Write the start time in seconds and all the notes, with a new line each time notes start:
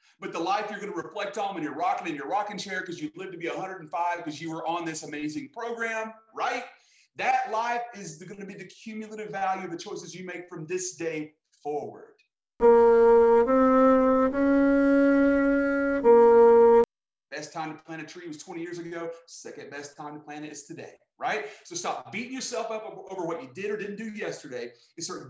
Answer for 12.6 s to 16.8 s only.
12.60 A#3
13.45 C4
14.31 C#4
16.02 A#3